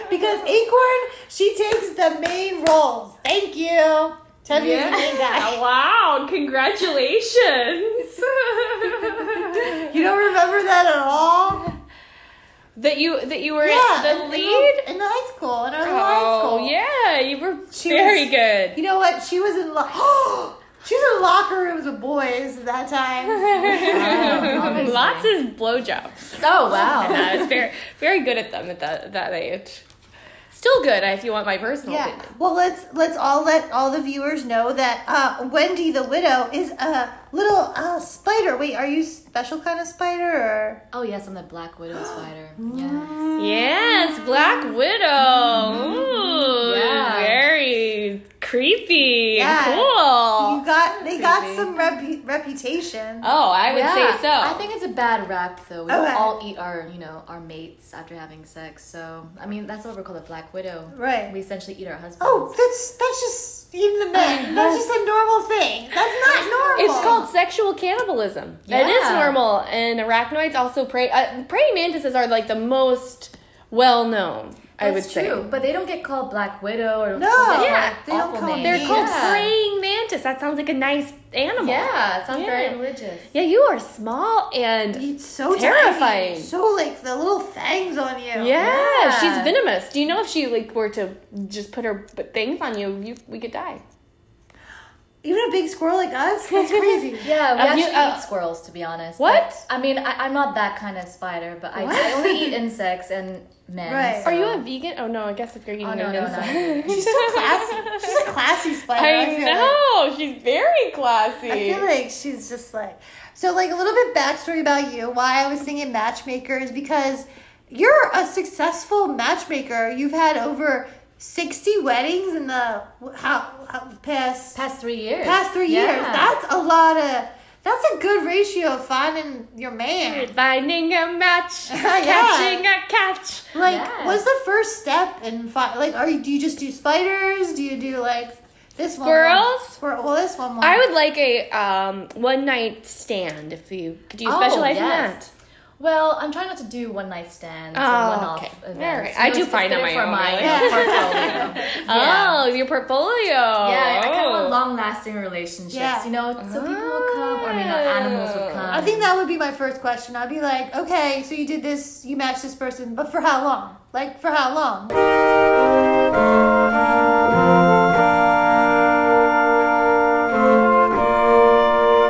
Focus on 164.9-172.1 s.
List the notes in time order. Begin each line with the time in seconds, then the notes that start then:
164.90 D#4 G4 A#4
165.53 C4
165.69 C5
166.11 A3 C5 F5
166.71 A#3 D4 A#4
167.33 F3 C4
167.64 A4
167.92 A#3 D4 A#4
170.30 A3 C4 C5
170.62 F4
170.94 A#3 A#4 D5